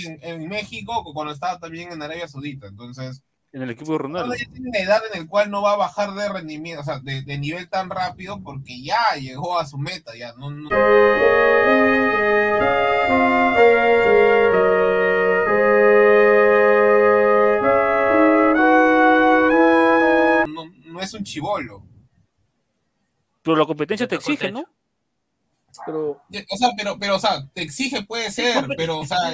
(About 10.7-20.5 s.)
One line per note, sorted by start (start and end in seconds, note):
10.70 11.18 G#3
10.70 13.08 G#4
10.70 11.17 C5
10.70 12.59 D#5
11.17 11.64 A#3
11.17 11.64 C#5
11.64 12.11 C4
11.64 13.55 D#5
12.11 12.59 G#3
12.59 13.07 C#4
12.59 14.50 F5
13.07 13.54 C4
13.07 13.56 F4
13.54 14.02 A#3
13.54 15.46 A#4
13.54 15.45 C#5
14.05 14.51 G#3
14.51 15.46 F#3
14.51 17.61 D#5
15.46 17.61 G#3
15.46 18.56 G#4
15.46 17.61 C5
17.61 18.08 C#4
17.61 18.56 C#5
17.61 18.54 E5
18.09 19.51 D#4
18.54 19.52 F#4
18.54 20.45 B4
18.54 19.49 F#5
19.49 20.45 E4
19.49 20.00 E4
19.49 20.45 G#5
20.00 20.45 D#4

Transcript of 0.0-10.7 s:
en, en México o cuando estaba también en Arabia Saudita, entonces... En el equipo de Ronaldo. Ronaldo ya tiene una edad en la cual no va a bajar de rendimiento, o sea, de, de nivel tan rápido porque ya llegó a su meta, ya no, no,